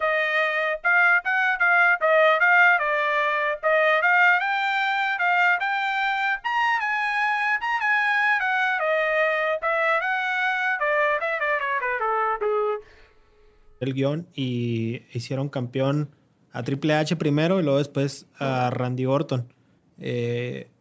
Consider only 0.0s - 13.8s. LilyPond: \new Staff \with { instrumentName = "trumpet" } { \time 4/4 \tempo 4 = 150 dis''2 f''4 fis''4 | f''4 dis''4 f''4 d''4~ | d''4 dis''4 f''4 g''4~ | g''4 f''4 g''2 |
ais''4 gis''2 ais''8 gis''8~ | gis''4 fis''4 dis''2 | e''4 fis''2 d''4 | e''8 d''8 cis''8 b'8 a'4 gis'4 | }